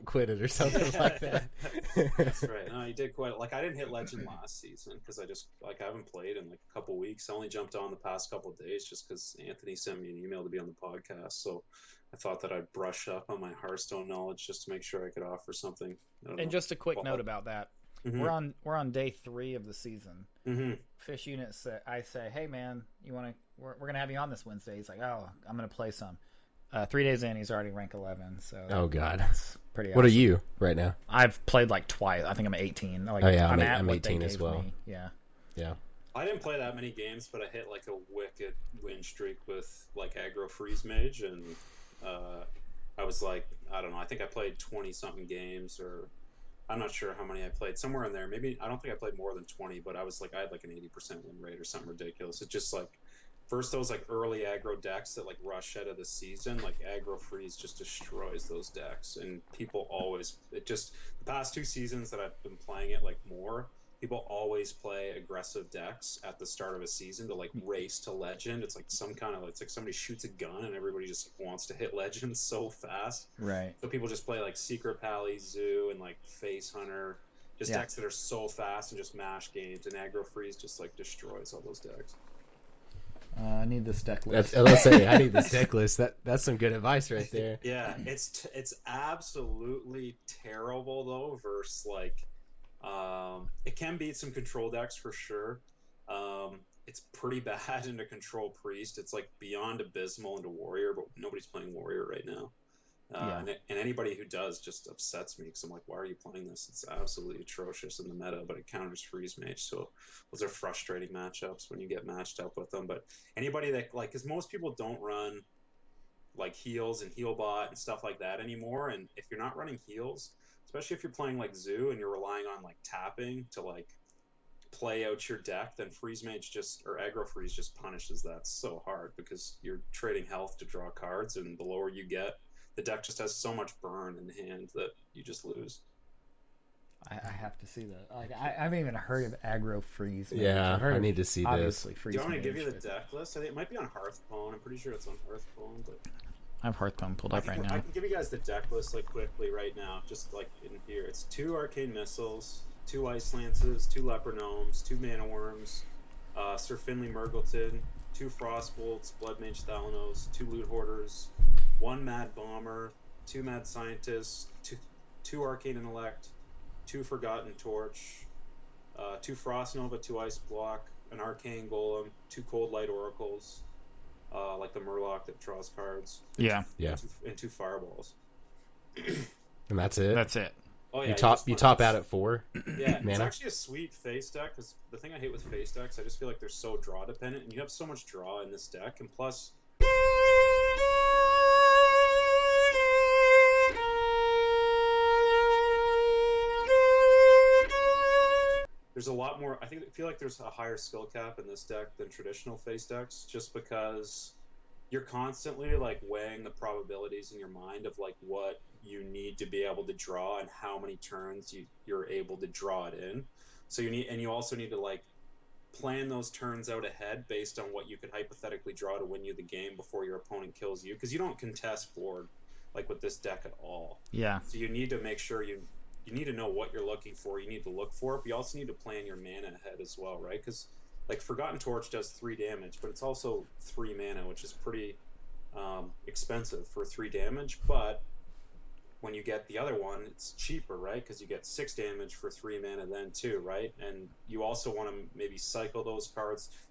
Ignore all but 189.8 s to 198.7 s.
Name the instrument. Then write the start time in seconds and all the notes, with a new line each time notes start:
violin
189.82 C5
190.77 C#5
192.73 C5
193.75 A#4
196.67 C5
197.70 C#5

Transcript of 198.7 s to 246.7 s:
there's a lot more. I think I feel like there's a higher skill cap in this deck than traditional face decks, just because you're constantly like weighing the probabilities in your mind of like what you need to be able to draw and how many turns you, you're able to draw it in. So you need, and you also need to like plan those turns out ahead based on what you could hypothetically draw to win you the game before your opponent kills you because you don't contest board like with this deck at all. Yeah, so you need to make sure you you need to know what you're looking for you need to look for it but you also need to plan your mana ahead as well right? Because like forgotten torch does three damage but it's also three mana which is pretty um, expensive for three damage but when you get the other one, it's cheaper, right? Because you get six damage for three mana then too, right? And you also want to maybe cycle those cards.